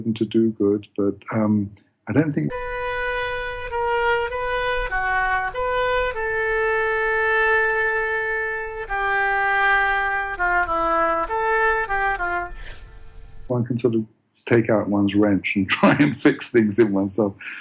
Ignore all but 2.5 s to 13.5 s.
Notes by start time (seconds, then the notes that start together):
2.50 B4
3.70 A#4
4.30 B4
4.90 F#4
5.53 B4
6.14 A4
8.88 G4
10.38 F4
10.66 E4
11.29 A4
11.87 G4
12.18 F4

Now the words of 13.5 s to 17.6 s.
one can sort of take out one's wrench and try and fix things in oneself.